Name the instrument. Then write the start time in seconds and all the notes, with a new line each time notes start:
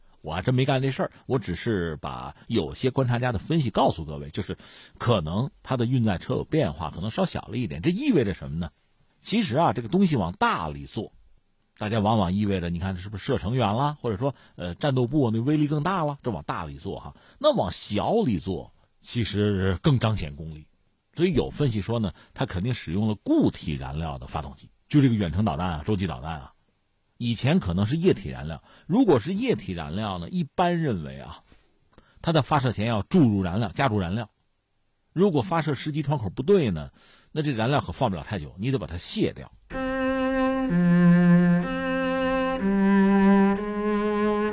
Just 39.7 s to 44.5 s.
cello
39.73 C4
40.69 F3
41.63 C4
42.59 G3
43.56 G#3